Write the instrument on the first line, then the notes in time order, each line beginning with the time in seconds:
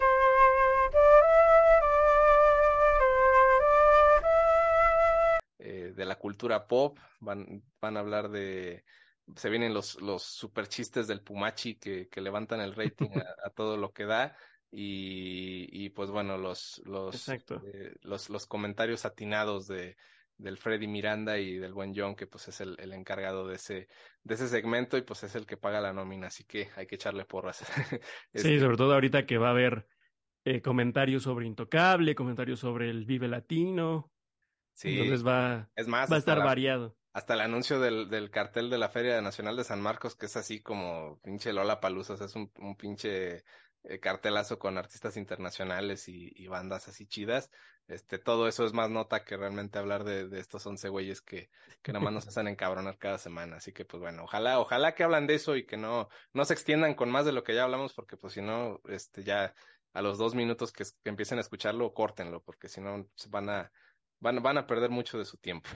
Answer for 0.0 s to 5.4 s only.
flute
0.00 C5
0.93 D5
1.21 E5
1.80 D5
2.99 C5
3.59 D5
4.22 E5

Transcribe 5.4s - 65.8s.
eh, de la cultura pop. Van, van a hablar de, se vienen los, los super chistes del Pumachi que, que levantan el rating a, todo lo que da. Y, y pues bueno, los, los, eh, los, los comentarios atinados de, del Freddy Miranda y del buen John, que pues es el, el, encargado de ese, de ese segmento y pues es el que paga la nómina, así que hay que echarle porras. sí, este sobre todo ahorita que va a haber eh, comentarios sobre Intocable, comentarios sobre el Vive Latino. Sí. Entonces va, es más, va a estar variado. Hasta el anuncio del, del cartel de la Feria Nacional de San Marcos, que es así como pinche Lola Palusas, es un, un pinche eh, cartelazo con artistas internacionales y, y, bandas así chidas. este, todo eso es más nota que realmente hablar de, de estos once güeyes que, que nada más nos hacen encabronar cada semana. Así que, pues bueno, ojalá, ojalá que hablan de eso y que no, no se extiendan con más de lo que ya hablamos, porque pues si no, este, ya a los dos minutos que, que empiecen a escucharlo, córtenlo, porque si no, van a, van, van a perder mucho de su tiempo.